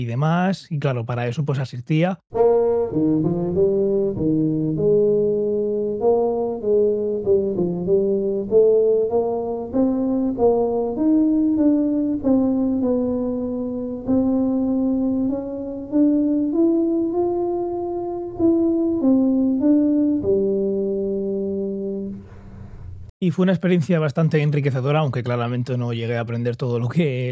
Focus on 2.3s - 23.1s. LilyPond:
\new Staff \with { instrumentName = "tuba" } { \time 4/4 \tempo 4 = 97 ais4 dis8 f8 g4 dis4 | gis2 ais4 gis4 | g8 f8 g4 a4 ais4 | c'4 ais4 dis'4 d'4 |
c'4 b2 c'4~ | c'4 cis'4 d'4 e'4 | f'2 e'4 c'4 | d'4 g2. | }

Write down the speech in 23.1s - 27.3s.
Y fue una experiencia bastante enriquecedora, aunque claramente no llegué a aprender todo lo que,